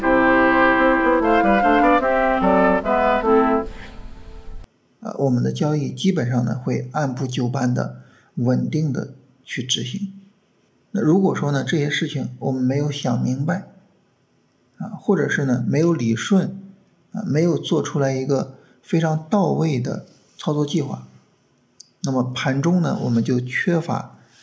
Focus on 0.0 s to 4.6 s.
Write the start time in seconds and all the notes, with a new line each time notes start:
0.00 C3 E4 G4 C5
0.77 C4
1.03 B3
1.20 A3 C5 F5
1.42 G3 B4
1.60 A3 D4 C5
1.80 B3 D5
1.99 C4 G4 E5
2.40 F#3 A4 D5
2.82 G#3 B3 B4 E5
3.21 A3 C4 E4 A4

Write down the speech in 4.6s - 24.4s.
啊，我们的交易基本上呢会按部就班的、稳定的去执行。那如果说呢这些事情我们没有想明白，啊，或者是呢没有理顺，啊，没有做出来一个非常到位的操作计划，那么盘中呢我们就缺乏